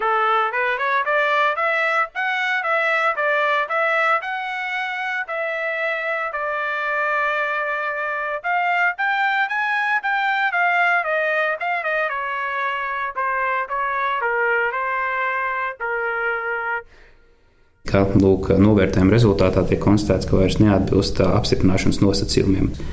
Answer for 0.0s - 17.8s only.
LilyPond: \new Staff \with { instrumentName = "trumpet" } { \time 4/4 \tempo 4 = 114 a'4 b'8 cis''8 d''4 e''4 | fis''4 e''4 d''4 e''4 | fis''2 e''2 | d''1 |
f''4 g''4 gis''4 g''4 | f''4 dis''4 f''8 dis''8 cis''4~ | cis''4 c''4 cis''4 ais'4 | c''2 ais'2 | }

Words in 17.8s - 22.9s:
ka lūk, novērtējuma rezultātā tiek konstatēts, ka vairs neatbilst apstiprināšanas nosacījumiem.